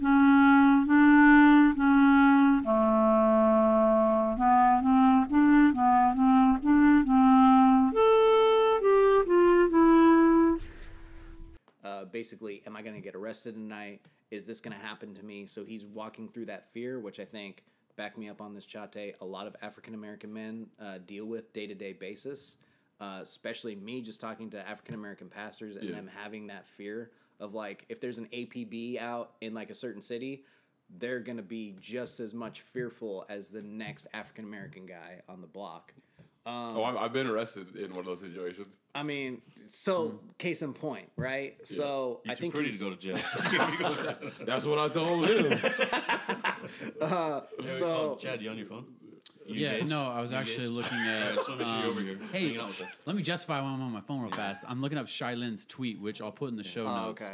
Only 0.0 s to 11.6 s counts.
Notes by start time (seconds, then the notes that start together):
0.00 C#4
0.86 D4
1.74 C#4
2.63 A3
4.36 B3
4.80 C4
5.29 D4
5.72 B3
6.13 C4
6.62 D4
7.04 C4
7.92 A4
8.80 G4
9.25 F4
9.69 E4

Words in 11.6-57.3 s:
uh, basically am i going to get arrested tonight is this going to happen to me so he's walking through that fear which i think back me up on this Shante a lot of african american men uh, deal with day-to-day basis uh, especially me just talking to african american pastors and Yeah. them having that fear of like if there's an apb out in like a certain city they're going to be just as much fearful as the next african american guy on the block oh, I've, I've been arrested in one of those situations. I mean, so case in point, right? So You're I too think pretty he's, to go to jail. That's what I told him. so Chad, you on your phone? You Yeah, engaged? no, I was You actually engaged? looking at. just want make sure you're over um, here Hey, out with us. let me justify why I'm on my phone real fast. I'm looking up Shai Linne's tweet, which I'll put in the show Oh, notes okay.